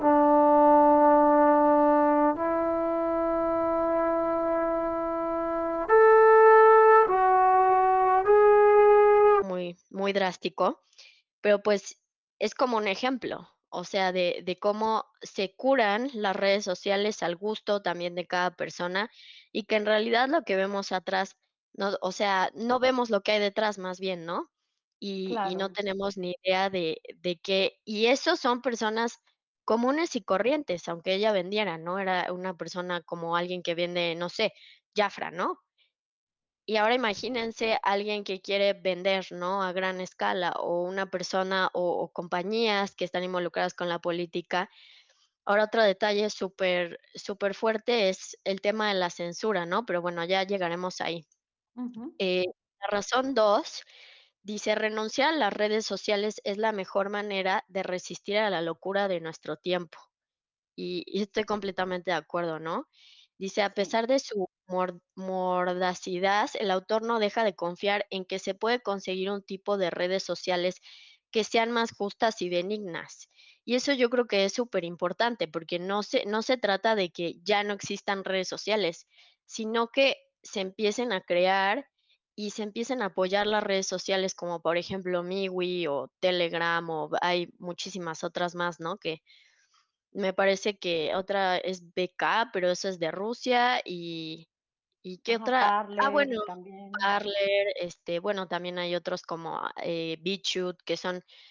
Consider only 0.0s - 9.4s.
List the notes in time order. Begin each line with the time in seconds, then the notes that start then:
0.00 D4
2.35 E4
5.88 A4
7.07 F#4
8.25 G#4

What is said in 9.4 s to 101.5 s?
Muy muy drástico, pero, pues, es como un ejemplo, o sea, de de cómo se curan las redes sociales al gusto también de cada persona, y que en realidad lo que vemos atrás, no, o sea, no vemos lo que hay detrás, más bien, ¿no? Y y no tenemos ni idea de de qué y esos son personas comunes y corrientes, aunque ella vendiera, ¿no? Era una persona como alguien que vende, no sé, Jafra, ¿no? Y ahora imagínense alguien que quiere vender, ¿no? A gran escala, o una persona o o compañías que están involucradas con la política. Ahora otro detalle súper superfuerte es el tema de la censura, ¿no? Pero bueno, ya llegaremos ahí. Eh, la razón 2 dice: "Renunciar a las redes sociales es la mejor manera de resistir a la locura de nuestro tiempo". Y y estoy completamente de acuerdo, ¿no? Dice: "A pesar de su mordacidad, el autor no deja de confiar en que se puede conseguir un tipo de redes sociales que sean más justas y benignas". Y eso yo creo que es superimportante, porque no se no se trata de que ya no existan redes sociales, sino que se empiecen a crear y se empiecen a apoyar las redes sociales, como por ejemplo Mewe o Telegram, o hay muchísimas otras más, ¿no? Que me parece que otra es VK, pero eso es de Rusia, y y, ¿qué Ajá, otra? Ah, bueno, también. Parler, este, bueno, también hay otros como, eh, BitChute, que son